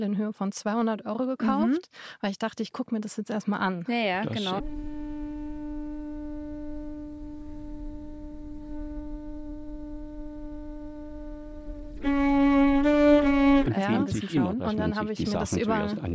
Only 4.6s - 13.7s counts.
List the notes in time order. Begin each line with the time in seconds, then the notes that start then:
4.60 D4
12.03 C#4
12.84 D4
13.23 C#4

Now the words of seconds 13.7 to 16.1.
Ja, ein bisschen schauen. und dann habe ich mir das über